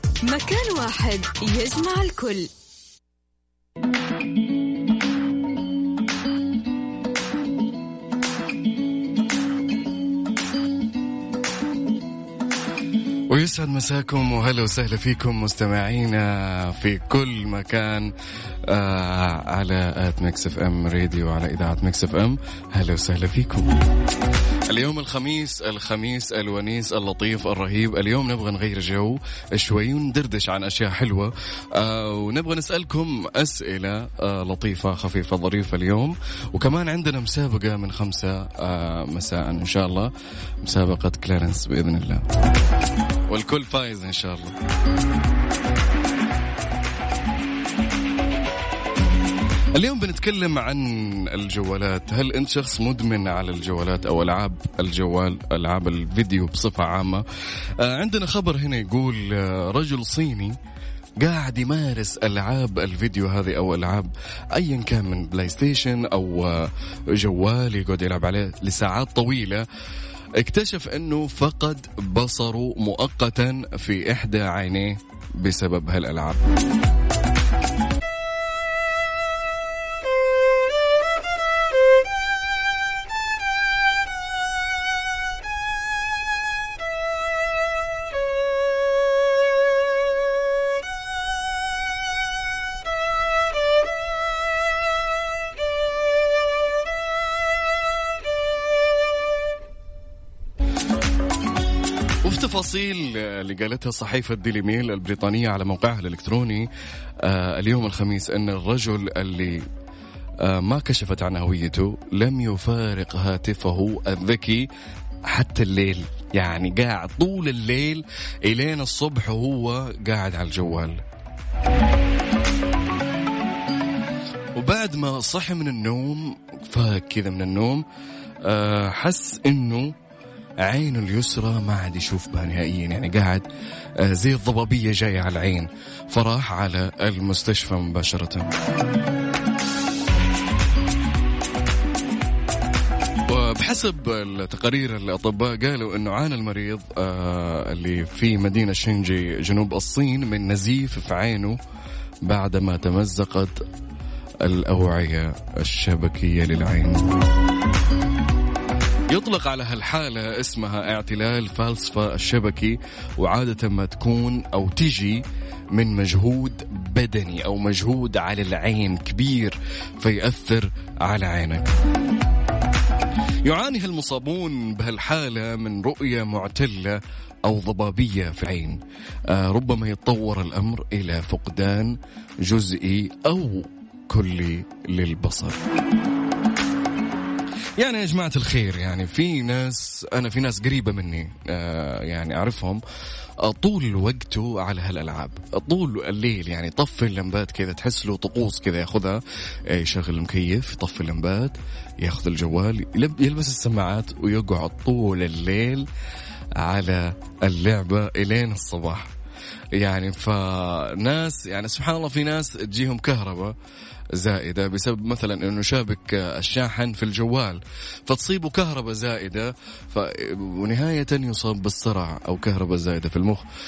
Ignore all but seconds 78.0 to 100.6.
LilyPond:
\new Staff \with { instrumentName = "violin" } { \time 4/4 \tempo 4 = 89 e''2. c''4 | d''8 e''16 f''16 e''8 c''8 g''4. a''8 | g''4 fis''2 gis''4~ | gis''4 e''2 cis''4~ |
cis''2. fis''4~ | fis''2 e''4 d''8 e''8~ | e''2 d''2 | e''2 d''2 | }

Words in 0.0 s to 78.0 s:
مكان واحد يجمع الكل. ويسعد مساكم وهلا وسهلا فيكم مستمعينا في كل مكان آه على at ميكس اف ام راديو على إذاعة ميكس اف ام. هلا وسهلا فيكم. اليوم الخميس الخميس الونيس اللطيف الرهيب. اليوم نبغى نغير جو شوي وندردش عن أشياء حلوة. آه ونبغى نسألكم أسئلة آه لطيفة خفيفة ظريفة اليوم. وكمان عندنا مسابقة من خمسة مساء إن شاء الله. مسابقة كلارنس بإذن الله. والكل فايز إن شاء الله. اليوم بنتكلم عن الجوالات. هل أنت شخص مدمن على الجوالات أو ألعاب الجوال ألعاب الفيديو بصفة عامة؟ آه عندنا خبر هنا يقول آه رجل صيني قاعد يمارس ألعاب الفيديو هذه أو ألعاب ايا كان من بلاي ستيشن أو آه جوال يقعد يلعب عليه لساعات طويلة. اكتشف أنه فقد بصره مؤقتا في إحدى عينيه بسبب هالألعاب.